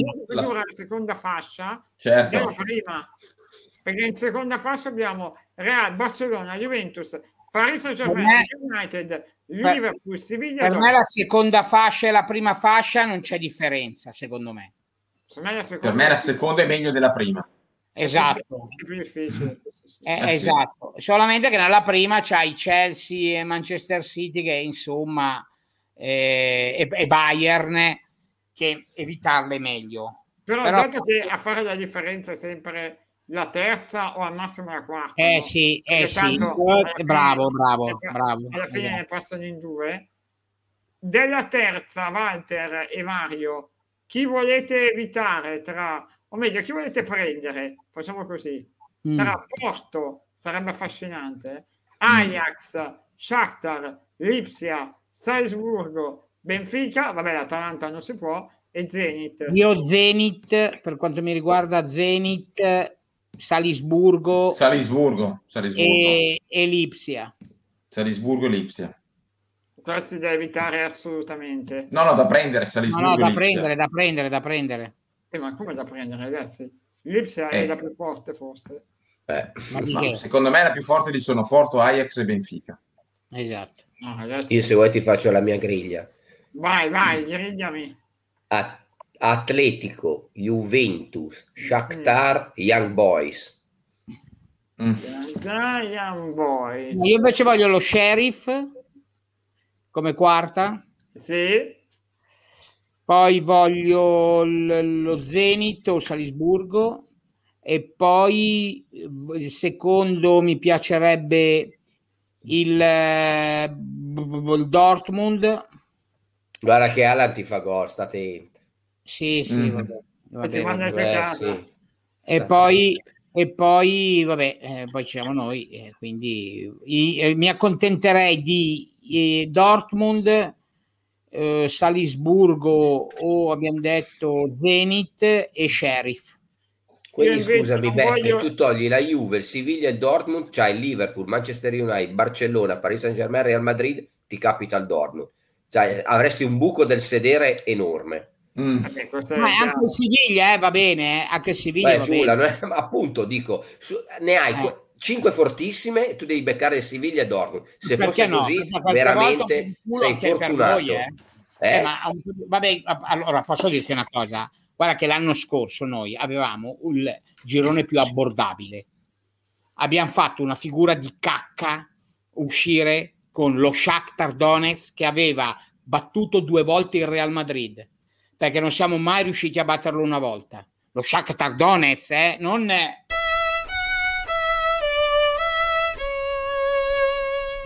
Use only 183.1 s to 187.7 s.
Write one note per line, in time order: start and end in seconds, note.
183.10 183.65 E5
183.68 184.25 F#5
184.27 184.80 E5
184.80 185.37 D5
185.37 185.94 E5
185.98 187.66 C#5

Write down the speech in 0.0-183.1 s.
È molto più dura la seconda fascia certo. prima. Perché in seconda fascia abbiamo Real, Barcellona, Juventus, Paris Saint-Germain, United, Liverpool, Siviglia. Per me la seconda fascia e la prima fascia non c'è differenza, secondo me. Me per me la seconda è meglio della prima. Esatto. È più difficile. Eh, eh, esatto. Sì. Solamente che nella prima c'hai Chelsea e Manchester City che insomma eh, e, e Bayern che evitarle meglio. Però, Però dato che a fare la differenza è sempre la terza o al massimo la quarta. Eh no? sì, eh sì. Eh, bravo, bravo, bravo. Alla fine esatto. ne passano in due. Della terza, Walter e Mario, chi volete evitare tra, o meglio, chi volete prendere? Facciamo così. Mm. Tra Porto, sarebbe affascinante, Ajax, mm. Shakhtar, Lipsia, Salzburgo, Benfica, vabbè l'Atalanta non si può, e Zenit. Io Zenit, per quanto mi riguarda Zenit, Salisburgo, Salisburgo, Salisburgo. E, e Lipsia. Salisburgo e Lipsia. Questi da evitare assolutamente. No, no, da prendere, Salisburgo no, no, da prendere, da prendere, da prendere. Eh, ma come da prendere, ragazzi? Lipsia eh. è la più forte, forse. Eh, ma secondo me la più forte di sono Porto, Ajax e Benfica. Esatto. No, ragazzi... Io se vuoi ti faccio la mia griglia. Vai, vai, grigliami. A Atletico, Juventus, Shakhtar, mm. Young Boys. Mm. Young Boys. Io invece voglio lo Sheriff come quarta. Sì. Poi voglio l- lo Zenit o Salisburgo e poi il secondo mi piacerebbe il, eh, il Dortmund. Guarda che Alan ti fa gol, state attento. Sì, sì, mm. vabbè. vabbè, vabbè sì. E poi, e poi, vabbè, eh, poi ci siamo noi, eh, quindi i, eh, mi accontenterei di eh, Dortmund, eh, Salisburgo o abbiamo detto Zenit e Sheriff. Quindi scusami, Beppe, voglio... tu togli la Juve, il Siviglia, il Dortmund, c'hai il Liverpool, Manchester United, Barcellona, Paris Saint Germain, Real Madrid, ti capita il Dortmund. Cioè, avresti un buco del sedere enorme. Mm. Ma anche il Siviglia eh, va bene, eh? anche il Siviglia Beh, Giula, è, appunto dico, su, ne hai eh. 5 fortissime e tu devi beccare Siviglia e Dortmund. Se Perché fosse no? così, veramente sei fortunato. Voi, eh. Eh? Ma, vabbè, allora posso dirti una cosa. Guarda che l'anno scorso noi avevamo il girone più abbordabile. Abbiamo fatto una figura di cacca uscire con lo Shakhtar Donetsk che aveva battuto due volte il Real Madrid perché non siamo mai riusciti a batterlo una volta. Lo Shakhtar Donetsk, eh, non...